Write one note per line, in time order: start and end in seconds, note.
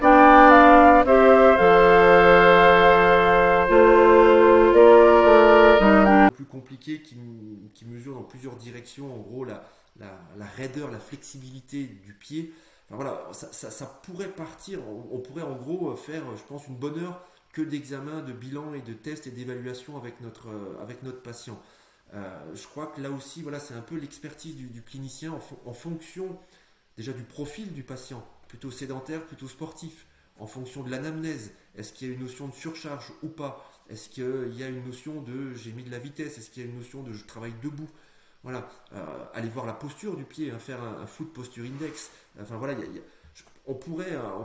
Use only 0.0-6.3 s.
0.00 1.04 B3
0.00 1.05 D4
0.00 1.05 D5
0.00 0.50 G5
0.50 1.03 F5
1.04 1.56 C4
1.04 1.57 G4
1.04 4.73 C5
1.04 1.57 E5
1.57 3.69 F3
1.57 3.67 A4
1.57 3.67 F5
3.67 4.72 A3
3.67 5.78 F4
3.67 4.73 C5
4.72 5.23 A#3
4.72 6.29 A#4
4.72 5.78 D5
5.23 5.76 A3
5.78 6.29 G3
5.78 6.05 D#4
5.78 6.05 D#5
6.05 6.29 D4
6.05 6.29 G5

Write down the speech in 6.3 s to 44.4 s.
plus compliquées qui, mesurent dans plusieurs directions, en gros, la, la raideur, la flexibilité du pied voilà, ça, pourrait partir, on, pourrait en gros faire, je pense, une bonne heure que d'examens, de bilan et de tests et d'évaluation avec notre, euh, avec notre patient. Euh, je crois que là aussi, voilà, c'est un peu l'expertise du, clinicien en, fonction déjà du profil du patient, plutôt sédentaire, plutôt sportif, en fonction de l'anamnèse. Est-ce qu'il y a une notion de surcharge ou pas? Est-ce qu'il y a une notion de j'ai mis de la vitesse? Est-ce qu'il y a une notion de je travaille debout? Voilà, euh, aller voir la posture du pied, hein, faire un, foot posture index. Enfin voilà, on, pourrait, euh,